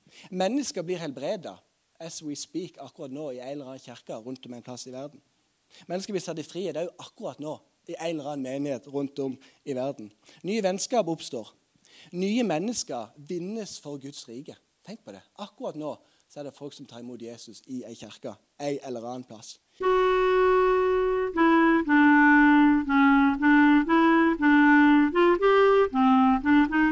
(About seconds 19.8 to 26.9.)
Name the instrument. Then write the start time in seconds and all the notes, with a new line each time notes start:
clarinet
19.80 F#4
21.33 E4
21.85 D4
22.85 C#4
23.38 D4
23.85 E4
24.38 D4
25.11 F4
25.39 G4
25.90 C4
26.41 D4
26.68 D#4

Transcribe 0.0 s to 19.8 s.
Mennesker blir helbreda as we speak akkurat nå i en eller annen kirke rundt om en plass i verden. Mennesker blir satt i frihet òg akkurat nå i en eller annen menighet rundt om i verden. Nye vennskap oppstår. Nye mennesker vinnes for Guds rike. Tenk på det. Akkurat nå så er det folk som tar imot Jesus i ei kirke en eller annen plass.